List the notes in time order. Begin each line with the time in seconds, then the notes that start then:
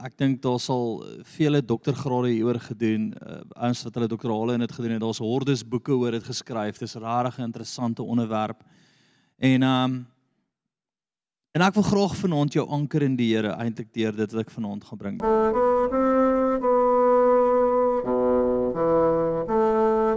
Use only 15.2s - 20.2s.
15.20 A3
15.52 B3
15.90 C4
16.60 B3
18.02 B2
18.73 E3
19.47 A3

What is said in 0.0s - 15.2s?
Ek dink daar sal vele doktorgrade hieroor gedoen, uh, ouens wat hulle doktorale in dit gedoen het. Daar's hordes boeke oor dit geskryf. Dis 'n regtig interessante onderwerp. En um en ek wil graag vanaand jou anker in die Here eintlik deur dit wat ek vanaand gaan bring.